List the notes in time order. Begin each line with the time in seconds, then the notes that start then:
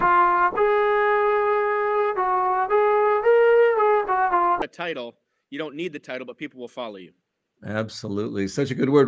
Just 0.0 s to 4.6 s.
0.00 F4
0.56 G#4
2.15 F#4
2.69 G#4
3.23 A#4
3.77 G#4
4.07 F#4
4.31 F4